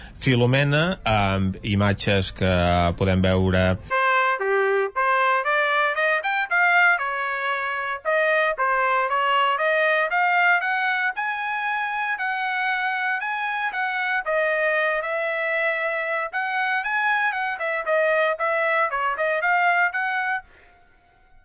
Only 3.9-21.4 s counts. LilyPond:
\new Staff \with { instrumentName = "trumpet" } { \time 4/4 \tempo 4 = 116 c''4 g'4 c''4 d''4 | dis''8 g''8 f''4 cis''2 | dis''4 c''4 cis''4 dis''4 | f''4 fis''4 gis''2 |
fis''2 gis''4 fis''4 | dis''4. e''2~ e''8 | fis''4 gis''4 fis''8 e''8 dis''4 | e''4 cis''8 dis''8 f''4 fis''4 | }